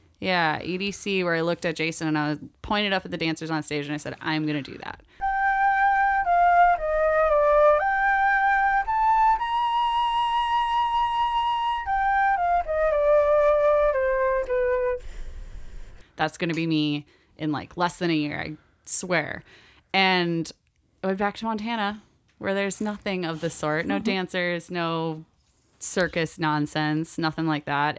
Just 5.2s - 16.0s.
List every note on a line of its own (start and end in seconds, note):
5.20 6.24 G5
6.24 6.77 F5
6.77 7.30 D#5
7.30 7.79 D5
7.79 8.83 G5
8.86 9.38 A5
9.38 11.85 A#5
11.85 12.36 G5
12.36 12.62 F5
12.65 12.91 D#5
12.91 13.92 D5
13.92 14.45 C5
14.47 14.99 B4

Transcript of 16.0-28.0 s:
That's going to be me in like less than a year, I swear. And I went back to Montana where there's nothing of the sort no dancers, no circus nonsense, nothing like that.